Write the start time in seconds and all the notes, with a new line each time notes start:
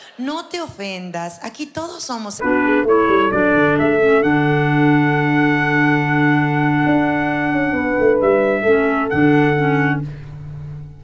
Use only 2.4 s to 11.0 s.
2.40 B3 D4 F#4 B4
2.64 G#4
2.83 A3 E4 A4 C#5
3.08 G3
3.31 F#3 D4 D5
3.54 D3
3.78 A3 E5
4.00 C#4
4.21 D3 D4 F#5
6.86 D4
7.52 C#4
7.72 B3 B4
7.99 A3
8.21 G3 E5
8.61 A3 C#4 A4
9.09 D3 D4 F#5
9.56 C#4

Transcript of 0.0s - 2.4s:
No te ofendas, aquí todos somos